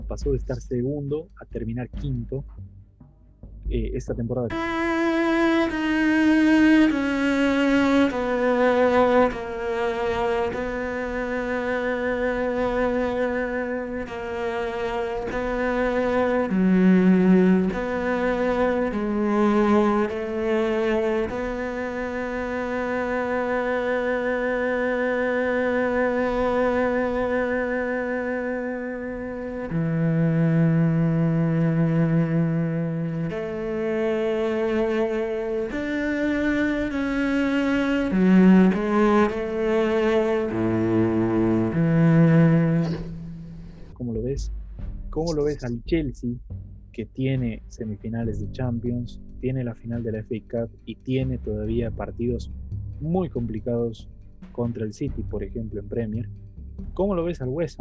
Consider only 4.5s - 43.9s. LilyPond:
\new Staff \with { instrumentName = "cello" } { \time 4/4 \tempo 4 = 50 e'4 dis'4 cis'4 b4 | ais4 b2. | ais4 b4 fis4 b4 | gis4 a4 b2~ |
b1~ | b4 e2. | a2 d'4 cis'4 | fis8 gis8 a4 a,4 e4 | }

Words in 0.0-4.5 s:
pasó de estar segundo a terminar quinto? Eh, esta temporada,